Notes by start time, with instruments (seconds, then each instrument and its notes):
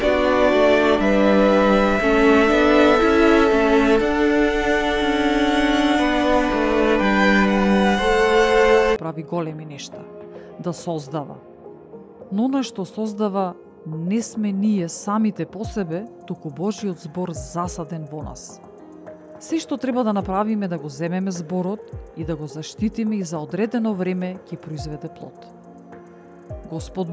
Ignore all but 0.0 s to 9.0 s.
0.00 cello B3, viola D4, violin F#4 D5
0.52 cello A3
0.99 cello G3, violin B4 E5
2.00 cello A3, viola C#4, violin A4
2.47 cello B3, viola D4
2.99 cello C#4, viola E4
3.50 cello A3, viola C#4
3.99 viola D4, cello D4, violin F#5
5.00 cello C#4
5.98 cello B3, violin B4
6.53 cello A3
6.98 cello G3, violin G5
7.47 violin F#5
7.96 cello A3, viola A4, violin C5